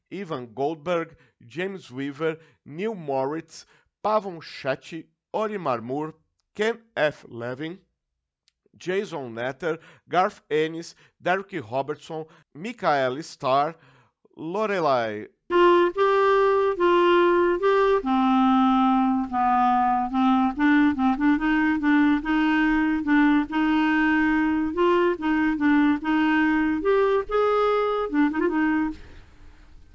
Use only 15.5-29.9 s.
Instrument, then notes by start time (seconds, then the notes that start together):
clarinet
15.50 F4
15.95 G4
16.76 F4
17.59 G4
18.02 C4
19.30 B3
20.10 C4
20.56 D4
20.95 C4
21.17 D4
21.37 D#4
21.79 D4
22.22 D#4
23.03 D4
23.49 D#4
24.73 F4
25.18 D#4
25.56 D4
26.01 D#4
26.81 G4
27.28 G#4
28.09 D4
28.30 D#4
28.40 F4
28.48 D#4